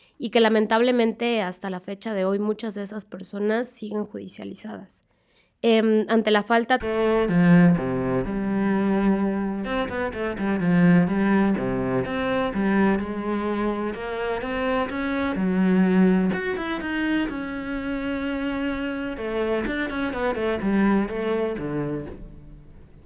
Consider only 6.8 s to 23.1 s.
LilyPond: \new Staff \with { instrumentName = "cello" } { \time 4/4 \tempo 4 = 126 a4 f4 c4 g4~ | g2 c'8 b8 a8 g8 | f4 g4 c4 c'4 | g4 gis2 ais4 |
c'4 cis'4 fis2 | fis'8 e'8 dis'4 cis'2~ | cis'2 a4 d'8 cis'8 | b8 a8 g4 a4 d4 | }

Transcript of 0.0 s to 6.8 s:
y que lamentablemente hasta la fecha de hoy muchas de esas personas siguen judicializadas. Em, ante la falta